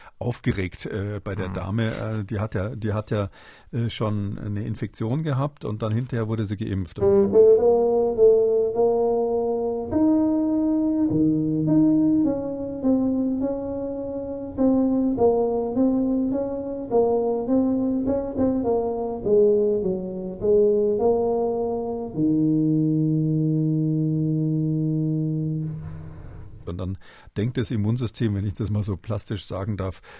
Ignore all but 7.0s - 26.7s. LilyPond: \new Staff \with { instrumentName = "tuba" } { \time 4/4 \tempo 4 = 103 g8 a8 ais4 a4 ais4~ | ais4 dis'2 dis4 | dis'4 cis'4 c'4 cis'4~ | cis'4 c'4 ais4 c'4 |
cis'4 ais4 c'4 cis'8 c'8 | ais4 gis4 fis4 gis4 | ais2 dis2~ | dis1 | }